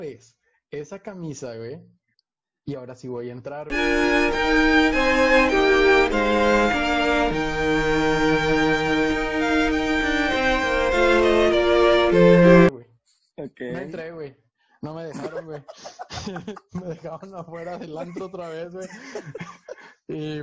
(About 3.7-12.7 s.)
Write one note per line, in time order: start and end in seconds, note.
3.70 4.30 D4
3.70 4.32 F4
3.70 4.93 A#4
3.70 4.30 G#5
4.32 6.72 D#4
4.32 4.93 D#4
4.32 4.92 G5
4.92 5.52 C4
4.92 5.50 C5
4.92 5.48 G#5
5.48 6.10 A#3
5.48 6.10 G4
5.48 6.08 G5
6.10 6.70 G#3
6.10 6.70 C5
6.10 7.32 F5
6.72 7.30 A#3
6.72 7.30 D4
6.72 10.28 A#4
7.30 9.10 D#3
7.30 10.91 D#4
7.30 9.40 G5
9.11 10.01 D#4
9.40 9.70 F5
9.72 10.91 G5
10.02 10.32 D4
10.28 10.62 C4
10.28 11.48 C5
10.62 10.92 A#3
10.91 11.52 A3
10.91 12.42 F4
10.91 11.21 F5
11.22 11.52 D#5
11.49 12.12 A#3
11.49 12.09 A#4
11.49 12.12 D5
12.11 12.69 F3
12.11 12.41 A4
12.11 12.69 C5
12.42 12.69 E4
12.42 12.69 G4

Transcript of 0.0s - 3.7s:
vez esa camisa, güey, y ahora sí voy a entrar,